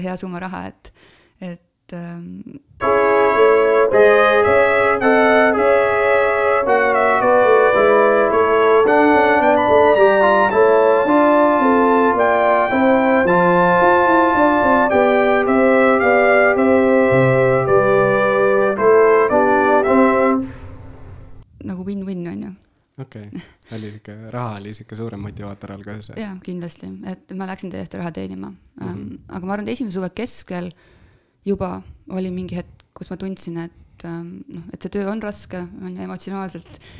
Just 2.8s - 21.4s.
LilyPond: <<
  \new Staff \with { instrumentName = "trumpet" } { \time 4/4 \tempo 4 = 109 cis''2 dis''4 e''4 | fis''4 e''2 fis''8 e''8 | d''2 cis''4 fis''4 | g''16 b''8. ais''4 a''2~ |
a''4 g''2 a''4~ | a''2 g''4 e''4 | f''4 e''2 d''4~ | d''4 c''4 d''4 e''4 | }
  \new Staff \with { instrumentName = "horn" } { \time 4/4 gis'4 cis''4 c''4 cis''4 | dis''4 cis''2. | b'2 a'2 | d''2 cis''4 d''4 |
a'4 d''4 c''2~ | c''4 d''2 c''4 | d''4 c''2 b'4~ | b'4 a'4 g'2 | }
  \new Staff \with { instrumentName = "trombone" } { \time 4/4 e'2 gis'2 | a'4 gis'2 fis'4~ | fis'4 e'2 d'4~ | d'4 g'8 f'8 e'4 f'4~ |
f'2 e'4 f'4~ | f'2 g'2~ | g'1~ | g'4 e'4 d'4 c'4 | }
  \new Staff \with { instrumentName = "tuba" } { \time 4/4 cis'4 a4 gis4 cis'4 | c'4 cis'2 ais4 | b8 a8 gis4 a4 d'8 cis'8 | b8 a8 g4 a4 d'4 |
c'4 ais4 c'4 f4 | f'8 e'8 d'8 c'8 b4 c'4 | b4 c'4 c4 g4~ | g4 a4 b4 c'4 | }
>>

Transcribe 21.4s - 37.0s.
nagu win-win on ju. Okei okay., oli sihuke, raha oli sihuke suurem motivaator siis? jaa, kindlasti, et ma läksin täiesti raha teenima mm. -hmm. aga ma arvan, et esimese suve keskel juba oli mingi hetk, kus ma tundsin, et ähm, noh, et see töö on raske, on ju emotsionaalselt,